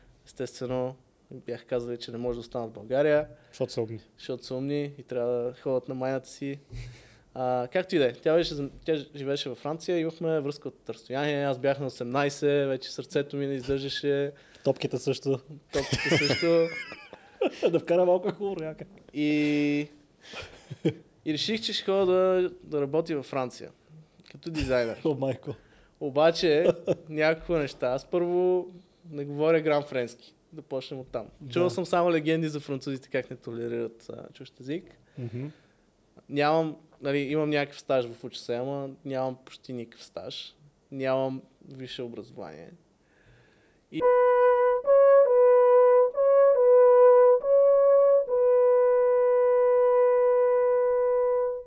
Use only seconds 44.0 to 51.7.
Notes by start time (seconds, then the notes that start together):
44.00 B4
44.84 C#5
45.25 B4
46.14 C#5
46.55 B4
47.40 C#5
48.27 B4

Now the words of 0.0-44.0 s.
Естествено, бях казали, че не може да останат в България, Защото са умни. защото са умни и трябва да ходят на майната си. А, както и да е, тя, беше, тя живееше във Франция, имахме връзка от разстояние. Аз бях на 18, вече сърцето ми не издържаше, Топките също. топките също. да вкара малко хубаво някак. И, и реших, че ще ходя да, да работя във Франция. Като дизайнер. О, майко. Обаче, няколко неща. Аз първо не говоря грам френски. Да почнем от там. Чувал Да. съм само легенди за французите как не толерират а, чужд език. Мгм. Нямам, нали, имам някакъв стаж в УЧС, ама нямам почти никакъв стаж. Нямам висше образование. И